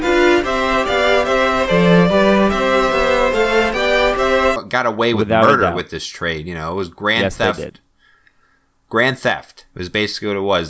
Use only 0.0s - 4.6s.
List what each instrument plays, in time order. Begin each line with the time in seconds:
0.00 cello D4, viola F4, violin B4 F5
0.43 cello C4, viola G4, violin C5 E5
0.85 cello B3, violin D5 F5
1.24 cello C4, violin C5 E5
1.67 cello F3, viola A4, violin D5
2.09 cello G3, viola G4, violin B4
2.49 cello C4, violin C5 E5
2.91 cello B3
3.32 cello A3, viola A4, violin F5
3.72 cello B3, viola G4, violin D5 G5
4.15 cello C4, violin C5 E5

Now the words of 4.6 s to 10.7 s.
got away with Without murder with this trade. You know, it was grand Yes, theft grand theft was basically what it was.